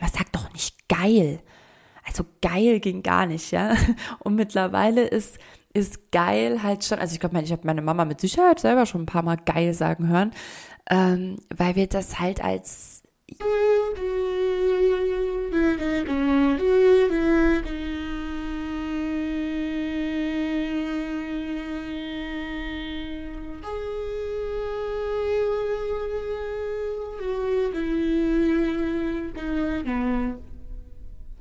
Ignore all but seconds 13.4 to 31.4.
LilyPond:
\new Staff \with { instrumentName = "viola" } { \time 4/4 \tempo 4 = 113 gis'4 fis'2. | e'8 dis'8 cis'4 fis'4 e'4 | dis'1~ | dis'1~ |
dis'2.~ dis'16 gis'8.~ | gis'1~ | gis'2 fis'4 e'4~ | e'2 dis'4 b4 | }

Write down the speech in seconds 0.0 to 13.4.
man sagt doch nicht geil. Also geil ging gar nicht, ja. Und mittlerweile ist ist geil halt schon, also ich glaube, ich habe meine Mama mit Sicherheit selber schon ein paar Mal geil sagen hören, ähm, weil wir das halt als